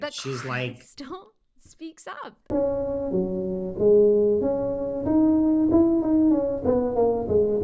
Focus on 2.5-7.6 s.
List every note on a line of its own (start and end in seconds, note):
2.50 3.11 C#4
3.11 3.75 F#3
3.78 4.41 G#3
4.41 5.05 C#4
5.05 5.69 D#4
5.71 6.02 E4
6.02 6.30 D#4
6.30 6.62 C#4
6.65 6.95 B3
6.95 7.27 A#3
7.28 7.60 G#3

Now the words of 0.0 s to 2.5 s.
But She's Crystal like Crystal speaks up.